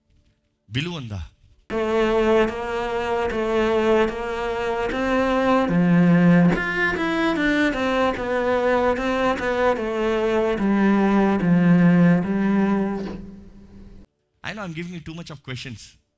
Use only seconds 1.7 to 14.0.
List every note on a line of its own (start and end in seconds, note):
1.70 2.49 A3
2.49 3.30 A#3
3.31 4.08 A3
4.08 4.90 A#3
4.92 5.68 C4
5.68 6.49 F3
6.55 6.96 F4
6.96 7.36 E4
7.36 7.73 D4
7.73 8.13 C4
8.16 8.97 B3
8.97 9.37 C4
9.38 9.76 B3
9.76 10.57 A3
10.58 11.39 G3
11.41 12.22 F3
12.24 13.05 G3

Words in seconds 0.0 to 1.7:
విలువ ఉందా?